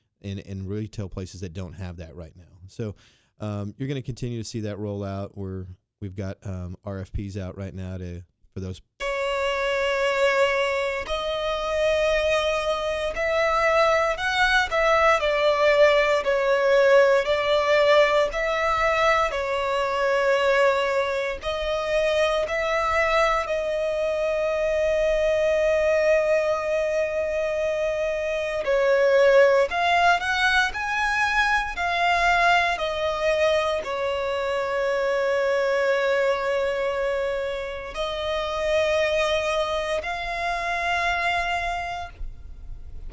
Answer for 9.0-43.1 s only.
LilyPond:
\new Staff \with { instrumentName = "violin" } { \time 4/4 \tempo 4 = 58 cis''2 dis''2 | e''4 fis''8 e''8 d''4 cis''4 | d''4 e''4 cis''2 | dis''4 e''4 dis''2~ |
dis''2. cis''4 | f''8 fis''8 gis''4 f''4 dis''4 | cis''1 | dis''2 f''2 | }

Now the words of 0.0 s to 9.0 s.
in, in retail places that don't have that right now. So um, you're going to continue to see that roll out. We're we've got um, RFPs out right now to for those